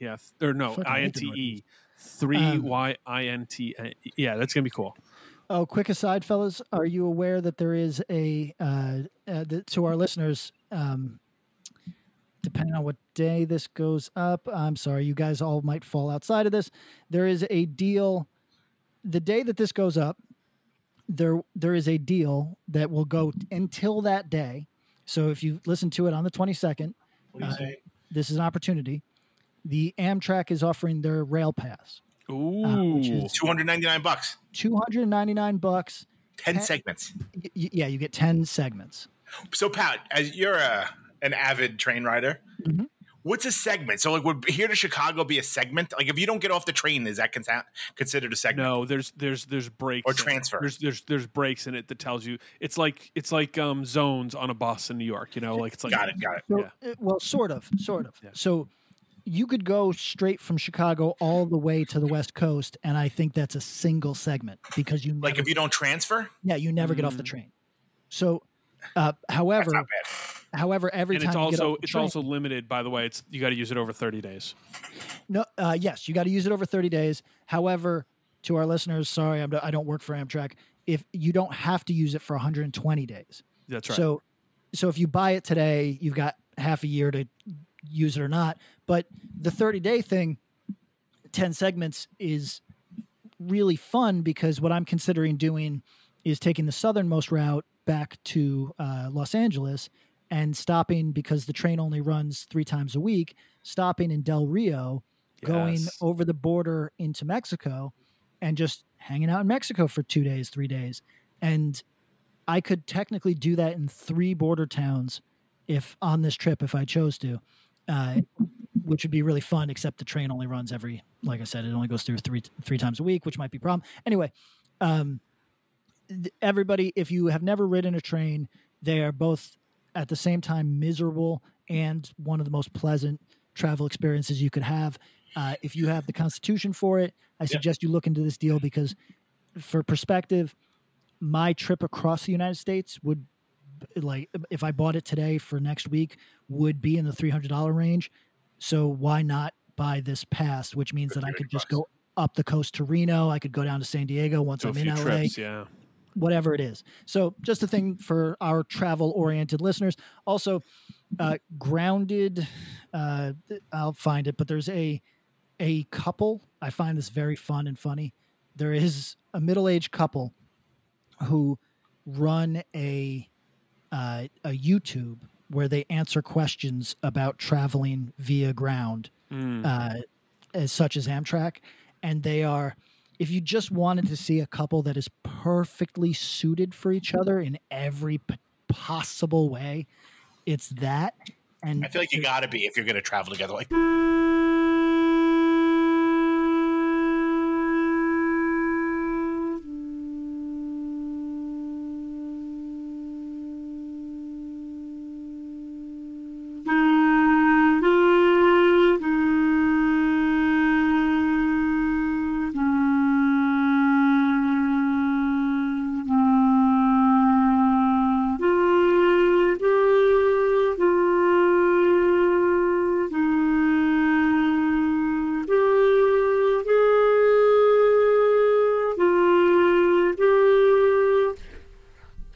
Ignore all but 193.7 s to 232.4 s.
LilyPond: \new Staff \with { instrumentName = "clarinet" } { \time 4/4 \tempo 4 = 51 e'1~ | e'4 d'2.~ | d'2. dis'4 | f'4 dis'2. |
cis'2. c'4~ | c'4 f'4 g'4 f'4~ | f'4 dis'2 g'4 | gis'2 f'4 g'4 | }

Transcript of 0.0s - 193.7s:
Yeah. Or no Fucking I hate N the T E. Northeast. Three Um, Y I N T. Yeah, that's gonna be cool. Oh, quick aside, fellas, are you aware that there is a uh, uh, th- to our listeners? Um, depending on what day this goes up, I'm sorry, you guys all might fall outside of this. There is a deal. The day that this goes up, there there is a deal that will go until that day. So if you listen to it on the 22nd, What do you say? this is an opportunity. The Amtrak is offering their rail pass, Ooh. uh, Two hundred ninety nine bucks. 299 bucks. Ten Ten- segments. Y- y- yeah, you get 10 segments. So, Pat, as you're a an avid train rider, Mm-hmm. what's a segment? So, like, would here to Chicago be a segment? Like, if you don't get off the train, is that consa- considered a segment? No, there's there's there's breaks Or transfer. There's there's there's breaks in it that tells you it's like it's like um zones on a bus in New York. You know, like it's like Got it. Got it. So, Yeah. uh, well, sort of, sort of. So you could go straight from Chicago all the way to the West Coast, and I think that's a single segment because you Like, never, if you don't transfer, yeah, you never get off the train. So, uh, however, however, every and time it's you get also off the it's train- also limited. By the way, it's you got to use it over thirty days. No, uh, yes, you got to use it over 30 days. However, to our listeners, sorry, I'm, I don't work for Amtrak. If you don't have to use it for 120 days. That's right. So, so if you buy it today, you've got half a year to use it or not. But the 30 day thing, 10 segments is really fun because what I'm considering doing is taking the southernmost route back to uh, Los Angeles and stopping because the train only runs three times a week, stopping in Del Rio, going over the border into Mexico, and just hanging out in Mexico for two days, three days. And I could technically do that in three border towns if on this trip if I chose to, uh, which would be really fun. Except the train only runs every, like I said, it only goes through three three times a week, which might be a problem. Anyway, um, th- everybody, if you have never ridden a train, they are both at the same time miserable and one of the most pleasant travel experiences you could have. Uh, if you have the constitution for it, I suggest you look into this deal because, for perspective, my trip across the United States would, like, if I bought it today for next week, would be in the three hundred dollar range. So why not buy this pass, which means that I could just go up the coast to Reno. I could go down to San Diego once I'm in LA trips, yeah. whatever it is. So just a thing for our travel oriented listeners. Also, uh, grounded. Uh, I'll find it, but there's a a couple. I find this very fun and funny. There is a middle aged couple who run a uh, a YouTube where they answer questions about traveling via ground, uh, as such as Amtrak, and they are. If you just wanted to see a couple that is perfectly suited for each other in every p- possible way, it's that. And I feel like you got to be if you're going to travel together like